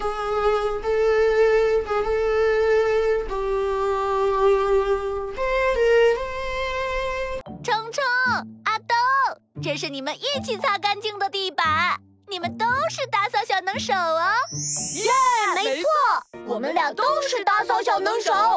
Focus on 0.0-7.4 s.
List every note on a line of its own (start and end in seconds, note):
0.00 0.82 G#4
0.83 1.85 A4
1.86 2.04 G#4
2.04 3.27 A4
3.29 5.34 G4
5.36 5.75 C5
5.75 6.16 A#4
6.16 7.40 C5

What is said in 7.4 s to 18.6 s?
冲冲、阿东，这是你们一起擦干净的地板，你们都是打扫小能手哦。耶，没错，我们俩都是打扫小能手。